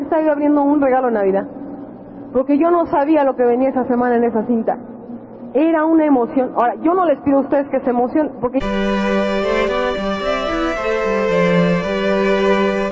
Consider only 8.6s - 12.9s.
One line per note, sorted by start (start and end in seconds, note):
8.60 9.42 G3
8.60 10.47 G4
8.60 9.42 B4
8.60 10.21 D5
9.42 9.68 A3
9.42 9.69 C5
9.68 9.95 B3
9.68 10.75 D5
9.96 10.20 G3
10.20 10.47 C4
10.20 11.30 E5
10.47 10.76 B3
10.47 10.74 E4
10.75 11.03 A3
10.75 11.86 A4
10.75 11.82 C5
11.03 11.29 G3
11.29 11.83 F3
11.29 12.92 D5
11.82 12.92 G3
11.82 12.92 G4
11.82 12.90 B4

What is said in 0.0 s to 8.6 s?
que estaba abriendo un regalo de Navidad, porque yo no sabía lo que venía esa semana en esa cinta era una emoción. Ahora, yo no les pido a ustedes que se emocionen, porque